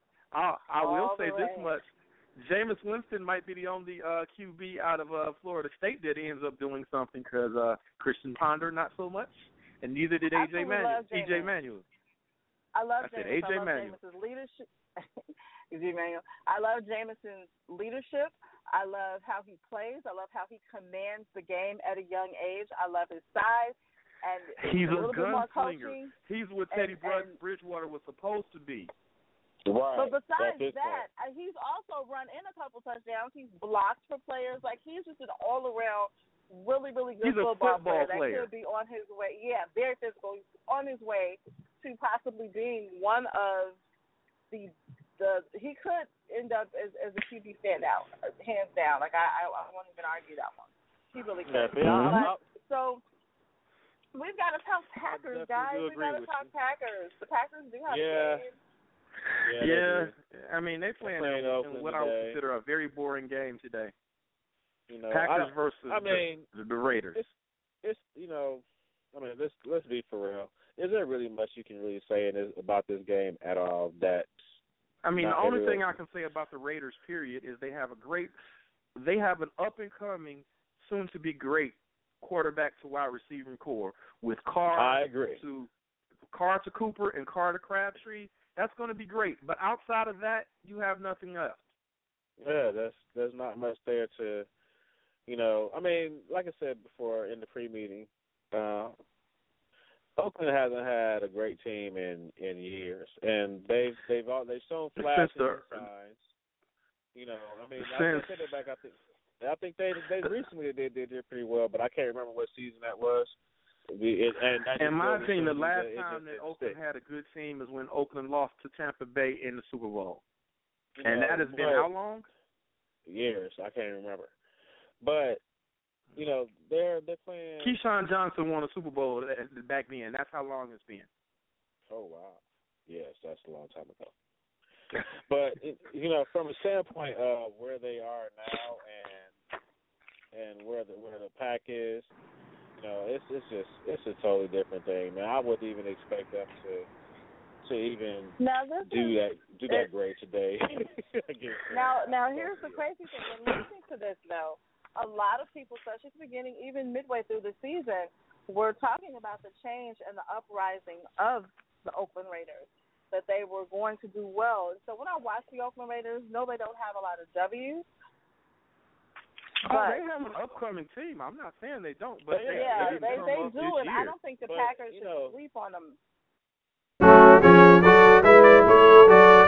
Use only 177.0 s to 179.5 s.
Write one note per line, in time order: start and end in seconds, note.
177.00 177.42 F#3
177.00 177.41 A3
177.00 177.39 C#4
177.00 177.41 F#4
177.39 177.84 F3
177.39 177.83 C#4
177.39 177.80 G#4
177.39 177.81 C#5
177.81 178.23 F#3
177.81 178.24 F#4
177.81 178.23 A4
177.81 178.22 D5
178.23 178.64 G#3
178.23 179.07 E4
178.23 178.64 B4
178.23 178.42 E5
178.42 178.63 D5
178.66 179.07 A3
178.66 179.47 A4
178.66 179.09 C#5
179.07 179.47 F#3
179.07 179.47 F#4
179.07 179.47 D5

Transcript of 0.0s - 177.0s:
I I All will the say this much. Jameis Winston might be the only uh QB out of uh Florida State that ends up doing something because uh Christian Ponder not so much, and neither did AJ Manuel. EJ Manuel. I love I Jameis. AJ I love Manuel. Jameis's leadership. AJ Manuel. I love Jameson's leadership. I love how he plays. I love how he commands the game at a young age. I love his size and He's a a little bit more gunslinger. He's what and- Teddy Brid- and- Bridgewater was supposed to be. Right. But besides that, uh, he's also run in a couple touchdowns. He's blocked for players. Like he's just an all around really, really good He's a football, football player, player. that could be on his way. Yeah, very physical. He's on his way to possibly being one of the the he could end up as as a QB standout, hands down. Like I I, I won't even argue that one. He really Yeah, could. but Mhm. But, so we've got to talk Packers, guys. We've got to talk you. Packers. The Packers do have Yeah. a game. Yeah, Yeah, I mean they playing playing in, Oakland in what I would consider a very boring game today. You know, Packers I, versus I mean, the, the Raiders. it's it's you know, I mean, let's let's be for real. Is there really much you can really say in this, about this game at all? That I mean, the only thing I can say about the Raiders, period, is they have a great they have an up and coming, soon to be great quarterback to wide receiving core with Carr I agree. to Carr to Cooper and Carr to Crabtree. That's going to be great. But outside of that, you have nothing left. Yeah, that's there's not much there to, you know. I mean, like I said before in the pre-meeting, uh, Oakland hasn't had a great team in in years, and they've they've all they've shown flashes the- signs. You know, I mean, I Since- take it back. I think I think they they recently they did did pretty well, but I can't remember what season that was. And In my opinion, the last time that Oakland had a good team is when Oakland lost to Tampa Bay in the Super Bowl. And that has been how long? years. I can't remember, but you know they're they're playing. Keyshawn Johnson won a Super Bowl back then. That's how long it's been. Oh wow, yes, that's a long time ago. but it, you know, from a standpoint of where they are now and and where the where the pack is, you know, it's it's just it's a totally different thing, man. I wouldn't even expect them to to even Now do is that do that great today. now now here's the crazy thing. When listening to this though, a lot of people, especially at the beginning, even midway through the season, were talking about the change and the uprising of the Oakland Raiders. That they were going to do well. So when I watch the Oakland Raiders, no, they don't have a lot of W's. Oh, But- they have an upcoming team. I'm not saying they don't, but Yeah, they, yeah, didn't they they do, this and I don't think the But, Packers you should sleep on them.